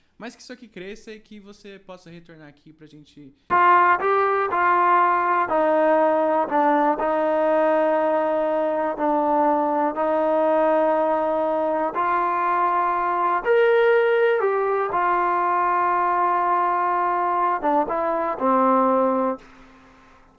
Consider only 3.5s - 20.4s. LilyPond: \new Staff \with { instrumentName = "trombone" } { \time 4/4 \tempo 4 = 121 f'4 g'4 f'2 | dis'2 d'4 dis'4~ | dis'2. d'4~ | d'4 dis'2.~ |
dis'4 f'2. | ais'2 g'4 f'4~ | f'1~ | f'8 d'8 e'4 c'2 | }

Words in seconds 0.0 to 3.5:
Mas que isso aqui cresça e que você possa retornar aqui para a gente